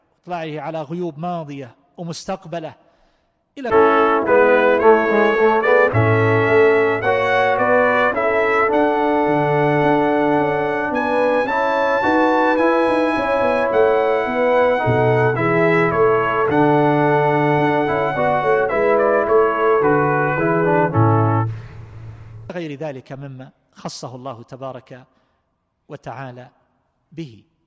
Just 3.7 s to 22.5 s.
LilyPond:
<<
  \new Staff \with { instrumentName = "trumpet" } { \time 4/4 \tempo 4 = 108 a'4 b'4 cis''4. d''8 | e''2 fis''4 d''4 | e''4 fis''2.~ | fis''4 gis''4 a''2 |
gis''2 fis''2~ | fis''4 e''4 cis''4 fis''4~ | fis''2. e''8 d''8 | cis''4 b'2 a'4 | }
  \new Staff \with { instrumentName = "horn" } { \time 4/4 e'2. a'8 gis'8 | a'2 cis''4 b'4 | a'1~ | a'4 b'4 cis''4 b'4~ |
b'4 cis''2 b'4 | a'4 gis'4 a'2~ | a'2 d''8 cis''8 b'4 | a'2 gis'4 e'4 | }
  \new Staff \with { instrumentName = "trombone" } { \time 4/4 cis'4 b4 a8 gis8 a8 b8 | cis'2 fis'2 | e'4 d'2.~ | d'2 e'4 fis'4 |
e'1 | dis'4 e'2 d'4~ | d'4. e'8 fis'4 e'4~ | e'4 fis'4 e'8 d'8 cis'4 | }
  \new Staff \with { instrumentName = "tuba" } { \time 4/4 a4 gis4 a2 | a,4 a4 ais4 b4 | cis'4 d'4 d4 d'4 | cis'4 b4 cis'4 dis'4 |
e'8 dis'8 cis'8 b8 a4 b4 | b,4 e4 a4 d4~ | d4 d'8 cis'8 b8 a8 gis4 | a4 d4 e4 a,4 | }
>>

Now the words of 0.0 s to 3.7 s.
وإطلاعه على غيوب ماضية ومستقبله إلى